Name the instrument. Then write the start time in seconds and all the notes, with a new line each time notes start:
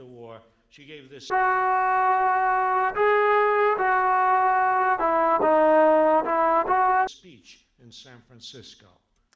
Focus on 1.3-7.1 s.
trombone
1.30 F#4
2.94 G#4
3.77 F#4
4.99 E4
5.41 D#4
6.25 E4
6.66 F#4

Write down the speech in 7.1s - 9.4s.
speech in San Francisco.